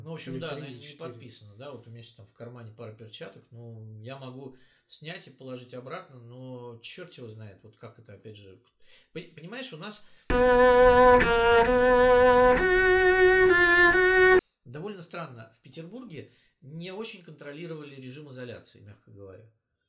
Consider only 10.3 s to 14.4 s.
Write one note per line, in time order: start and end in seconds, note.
10.30 11.21 B3
11.22 11.65 A#3
11.65 12.56 B3
12.59 13.49 F#4
13.49 13.93 F4
13.93 14.38 F#4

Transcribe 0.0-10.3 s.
Ну, в общем, или да, 3, не 4. подписано, да, вот у меня сейчас там в кармане пара перчаток, ну, я могу снять и положить обратно, но черт его знает, вот как это, опять же... Понимаешь, у нас